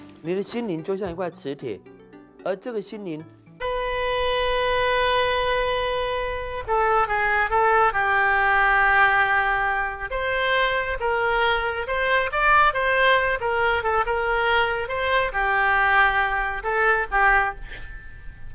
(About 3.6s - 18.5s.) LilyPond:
\new Staff \with { instrumentName = "oboe" } { \time 4/4 \tempo 4 = 138 b'1~ | b'2. a'4 | gis'4 a'4 g'2~ | g'2. c''4~ |
c''4 ais'2 c''4 | d''4 c''4. ais'4 a'8 | ais'2 c''4 g'4~ | g'2 a'4 g'4 | }